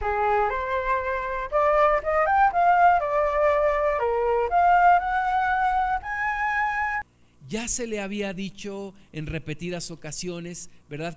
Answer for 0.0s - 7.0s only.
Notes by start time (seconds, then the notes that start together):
0.01 G#4
0.49 C5
1.51 D5
2.03 D#5
2.26 G5
2.52 F5
3.00 D5
3.99 A#4
4.49 F5
4.99 F#5
6.02 G#5